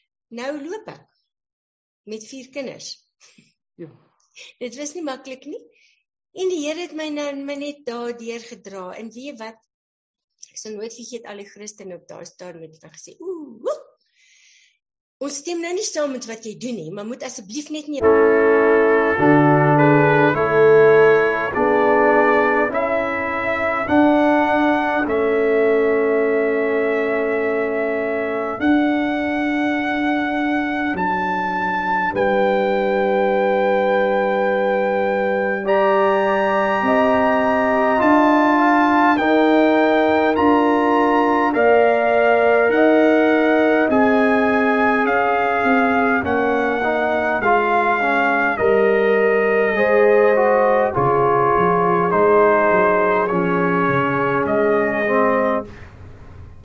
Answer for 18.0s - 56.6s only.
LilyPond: <<
  \new Staff \with { instrumentName = "trumpet" } { \time 4/4 \tempo 4 = 51 a'4. b'8 cis''4 d''4 | e''4 fis''4 e''2~ | e''4 fis''2 a''4 | g''2. ais''4~ |
ais''4 a''4 g''4 ais''4 | f''4 fis''4 gis''4 f''4 | fis''4 f''4 dis''2 | cis''4 c''4 cis''4 dis''4 | }
  \new Staff \with { instrumentName = "horn" } { \time 4/4 e'4 fis'8 gis'8 a'4 gis'4 | a'1~ | a'1 | b'2. d''4 |
dis''4. f''8 ais'2 | d''4 dis''2 cis''4~ | cis''2. c''4 | gis'1 | }
  \new Staff \with { instrumentName = "trombone" } { \time 4/4 cis'4 d'4 e'4 d'4 | e'4 d'4 cis'2~ | cis'4 d'2.~ | d'2. g'4~ |
g'4 f'4 dis'4 f'4 | ais'2 gis'2 | cis'8 dis'8 f'8 cis'8 ais'4 gis'8 fis'8 | f'4 dis'4 cis'4. c'8 | }
  \new Staff \with { instrumentName = "tuba" } { \time 4/4 a4 d4 a4 b4 | cis'4 d'4 a2~ | a4 d'2 fis4 | g1 |
c'4 d'4 dis'4 d'4 | ais4 dis'4 c'4 cis'8 c'8 | ais4 gis4 g4 gis4 | cis8 f8 gis8 fis8 f8 cis8 gis4 | }
>>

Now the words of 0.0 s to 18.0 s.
Nou loop ek met vier kinders. Ja. Dit was nie maklik nie. En die Here het my nou my net daardeur gedra. En weet wat? Ek sal nooit vergeet al die Christene op daai stadium het gesê, "Ooh, Ons stem nou nie saam met wat jy doen nie, maar moet asseblief net nie